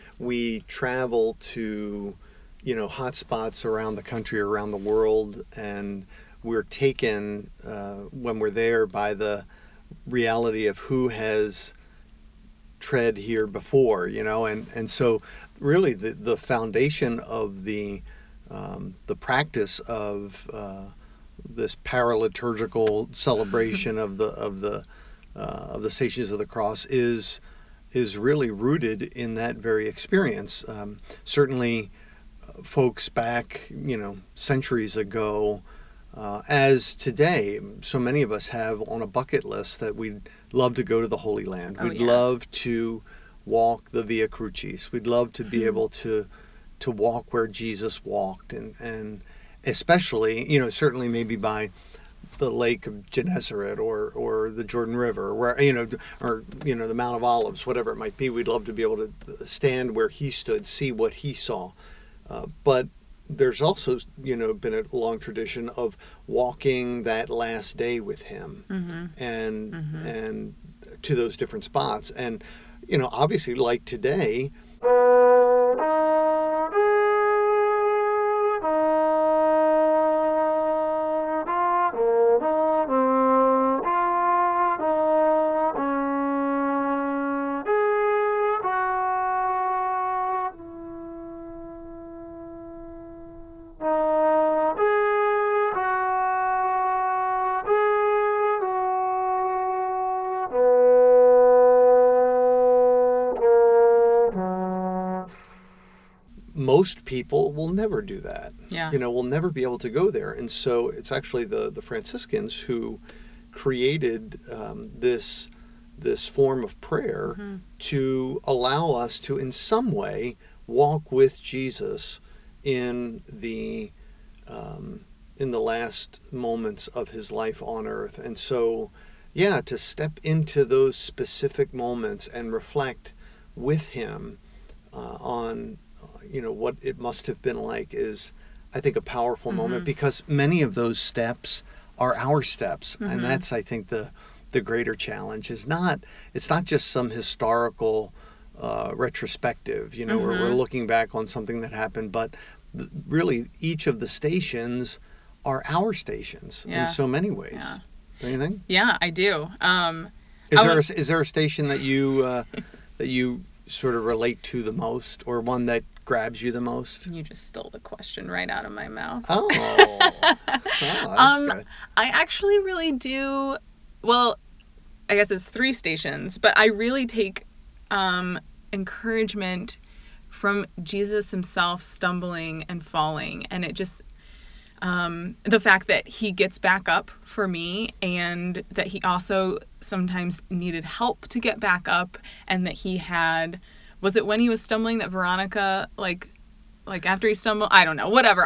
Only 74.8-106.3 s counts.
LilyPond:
\new Staff \with { instrumentName = "trombone" } { \time 4/4 \tempo 4 = 63 b4 dis'4 gis'2 | dis'2. f'8 ais8 | dis'8 c'4 f'4 dis'4 cis'8~ | cis'4. gis'4 fis'4.~ |
fis'8 e'2.~ e'8 | dis'4 gis'4 fis'2 | gis'4 fis'2 b4~ | b2 ais4 fis4 | }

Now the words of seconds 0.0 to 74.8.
we travel to, you know, hot spots around the country, around the world, and we're taken uh, when we're there by the reality of who has tread here before, you know, and and so really the the foundation of the um, the practice of uh, this paraliturgical celebration of the of the uh, of the stations of the cross is is really rooted in that very experience. Um, certainly, folks back you know centuries ago, uh, as today, so many of us have on a bucket list that we'd love to go to the Holy Land. Oh, we'd yeah. love to walk the Via Crucis. We'd love to be able to to walk where Jesus walked, and and especially you know certainly maybe by the Lake of Gennesaret or or the Jordan River, where you know, or you know the Mount of Olives, whatever it might be. We'd love to be able to stand where he stood, see what he saw. Uh, but there's also you know been a long tradition of walking that last day with him, and and to those different spots, and you know obviously like today.